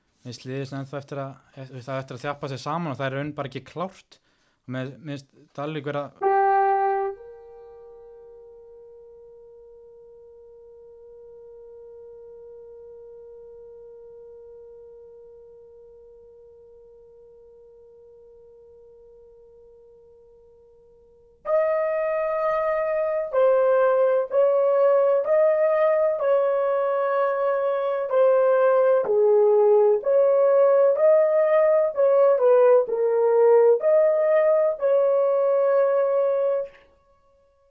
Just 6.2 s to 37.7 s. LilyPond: \new Staff \with { instrumentName = "horn" } { \time 4/4 \tempo 4 = 63 g'4 ais'2.~ | ais'1~ | ais'1~ | ais'1 |
dis''2 c''4 cis''4 | dis''4 cis''2 c''4 | gis'4 cis''4 dis''4 cis''8 b'8 | ais'4 dis''4 cis''2 | }